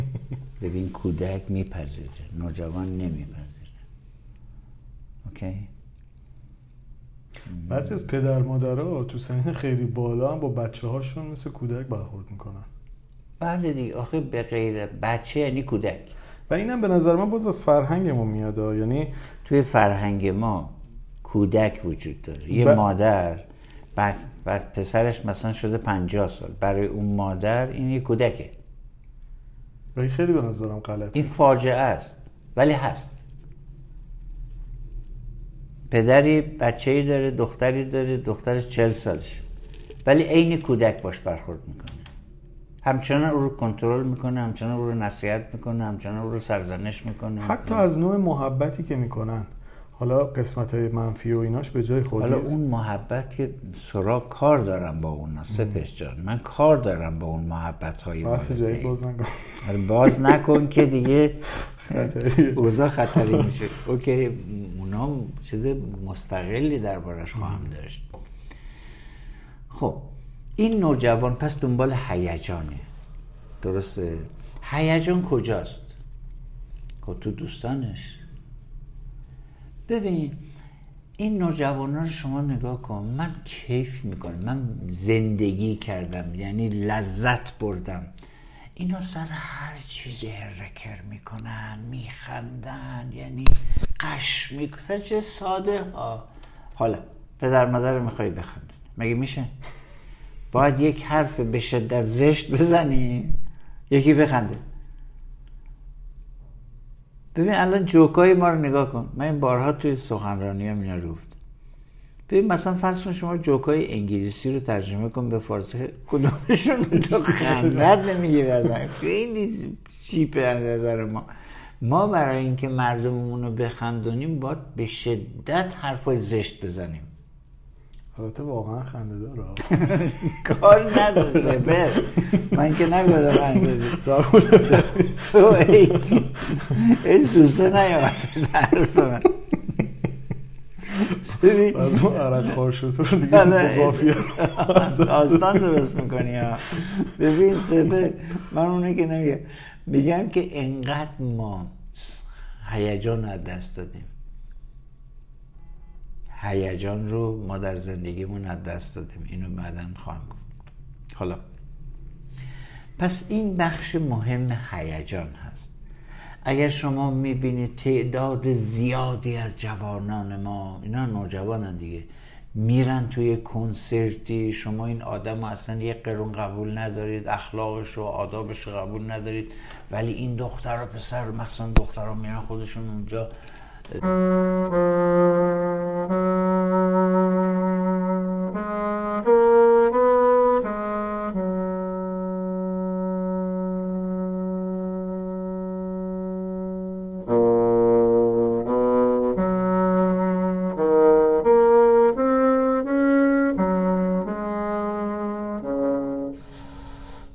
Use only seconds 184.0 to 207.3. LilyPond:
\new Staff \with { instrumentName = "bassoon" } { \time 4/4 \tempo 4 = 86 fis4 f2 fis4~ | fis2~ fis8 gis4 ais8~ | ais8 b4 gis4 fis4.~ | fis1~ |
fis2. ais,4~ | ais,4 b,4 fis2 | dis4 ais4 c'4 cis'4 | fis4 gis2 cis4 | }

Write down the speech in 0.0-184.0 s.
ببین کودک میپذیره نوجوان نمیپذیره. اوکی؟ بعضی از پدر مادرها تو سنین خیلی بالا هم با بچه هاشون مثل کودک برخورد می‌کنن. بله دیگه. آخه به غیر بچه یعنی کودک. و اینم به نظر من باز از فرهنگمون میاد ها. یعنی توی فرهنگ ما کودک وجود داره. یه ب- مادر بعد, بعد پسرش مثلا شده پنجاه سال. برای اون مادر این یه کودکه. و این خیلی به نظرم غلطه. این فاجعه است ولی هست. پدری بچه ای داره دختری داره دخترش چل سالش ولی عین کودک باش برخورد می‌کنه. همچنان او رو کنترل می‌کنه همچنان او رو نصیحت می‌کنه همچنان او رو سرزنش می‌کنه. حتی از نوع محبتی که می‌کنن. حالا قسمت های منفی و ایناش به جای خودی حالا اون محبت که سرا کار دارم با اون سپش جان. من کار دارم با اون محبت های جدید باز نکن. باز نکن که دیگه. اوضاع خطری میشه. اوکی اونا چیز مستقلی دربارش خواهم داشت. خب این نوجوان پس دنبال هیجانه. درسته؟ هیجان کجاست؟ خب تو دوستانش. ببین این نوجوان رو شما نگاه کن. من کیف می‌کنم. من زندگی کردم. یعنی لذت بردم. اینا سر هر چیزی هرکر می‌کنن میخندن یعنی قش می‌کنن. سر چه ساده ها. حالا پدر مادر رو می‌خوای بخندن مگه میشه؟ باید یک حرف به شدت زشت بزنی. یکی بخنده. ببین الان جوکای ما رو نگاه کن. من این بارها توی سخنرانی هم اینا رو ببین مثلا فرض کن شما جوکای انگلیسی رو ترجمه کن به فارسی. کدومشون تو خندت نمی‌گیره اصلا خیلی چیپه از نظر ما. ما برای اینکه مردممون رو بخندونیم باید به شدت حرفای زشت بزنیم. البته واقعا خنده داره. کار نداره سپر من که نگفتم خنده ای سوسه نیامد حرف من. ببین. از اون عرق خار شد رو دیگه داستان درست می‌کنی ها ببین سپه من اونه که نمیگم. میگم که انقدر ما هیجان از دست دادیم. هیجان رو ما در زندگیمون از دست دادیم. اینو بعدا خواهم گفت. حالا پس این بخش مهم هیجان هست. اگر شما می‌بینید تعداد زیادی از جوانان ما اینا نوجوانن دیگه میرن توی کنسرتی شما این آدم اصلا یک قرون قبول ندارید اخلاقش و آدابش رو قبول ندارید ولی این دختر و پسر مثلا دخترها میرن خودشون اونجا.